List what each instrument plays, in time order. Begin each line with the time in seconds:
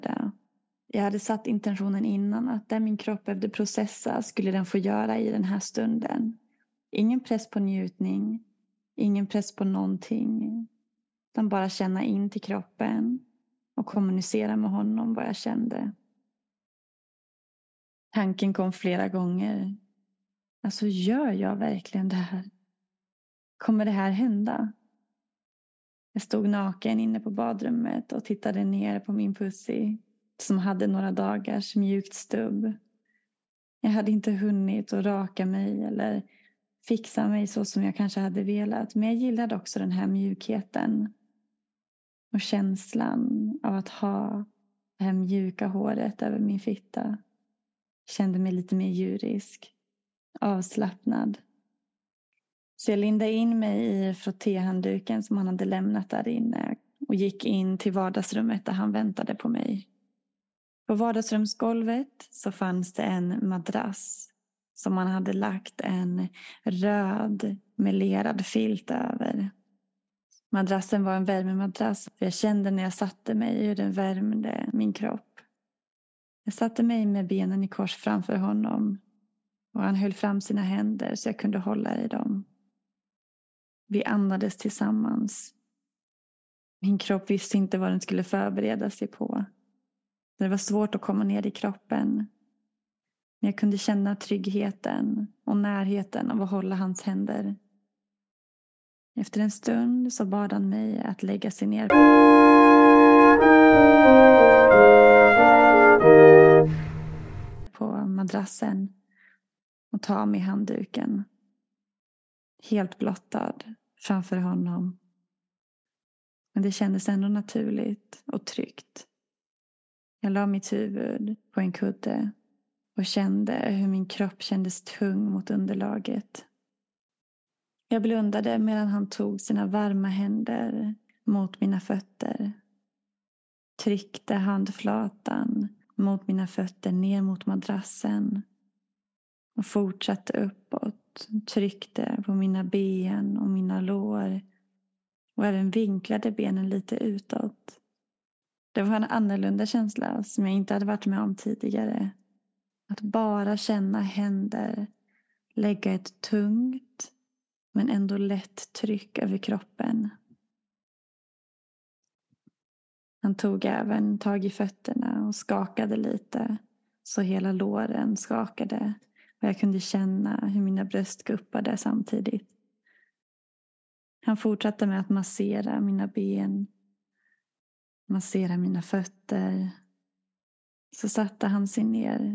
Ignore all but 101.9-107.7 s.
101.90 tuba D4, trombone F4, horn A#4, trumpet G#5
103.38 trombone D#4, tuba D#4, trumpet G5
103.73 tuba D4
104.02 tuba C4, horn C5
104.37 tuba A#3
104.69 tuba G#3, trumpet F5
105.35 tuba A#3, trombone D4, horn A#4
105.70 horn G#4
105.99 tuba D#3, trombone A#3, horn G4, trumpet D#5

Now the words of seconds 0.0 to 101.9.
det. Jag hade satt intentionen innan att det min kropp behövde processa skulle den få göra i den här stunden. Ingen press på njutning. Ingen press på någonting. Utan bara känna in till kroppen och kommunicera med honom vad jag kände. Tanken kom flera gånger. Alltså gör jag verkligen det här? Kommer det här hända? Jag stod naken inne på badrummet och tittade ner på min pussy som hade några dagars mjukt stubb. Jag hade inte hunnit att raka mig eller fixa mig så som jag kanske hade velat. Men jag gillade också den här mjukheten. Och känslan av att ha det här mjuka håret över min fitta. Kände mig lite mer djurisk. Avslappnad. Så jag lindade in mig i frottéhandduken som han hade lämnat där inne och gick in till vardagsrummet där han väntade på mig. På vardagsrumsgolvet så fanns det en madrass som man hade lagt en röd melerad filt över. Madrassen var en värmemadrass. Jag kände när jag satte mig hur den värmde min kropp. Jag satte mig med benen i kors framför honom och han höll fram sina händer så jag kunde hålla i dem. Vi andades tillsammans. Min kropp visste inte vad den skulle förbereda sig på. Det var svårt att komma ner i kroppen. Men jag kunde känna tryggheten och närheten av att hålla hans händer. Efter en stund så bad han mig att lägga sig ner